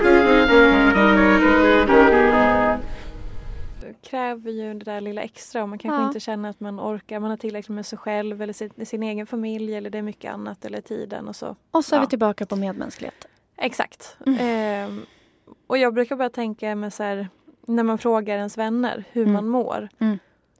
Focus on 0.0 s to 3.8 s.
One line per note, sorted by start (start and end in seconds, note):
0.00 0.24 C#4
0.00 0.24 F4
0.00 0.47 G#4
0.00 0.93 F5
0.24 0.47 C4
0.24 0.47 D#4
0.47 0.70 A#3
0.47 0.94 C#4
0.47 1.62 A#4
0.70 0.93 G#3
0.93 1.40 G3
0.93 1.86 D#4
0.93 1.15 D#5
1.15 1.39 C#5
1.40 1.89 G#3
1.40 1.87 B4
1.62 1.86 G#4
1.86 2.35 D#3
1.86 2.10 C#4
1.86 2.32 G4
1.86 2.10 A#4
2.10 2.81 B3
2.10 2.80 G#4
2.32 2.82 G#2
2.32 2.78 D#4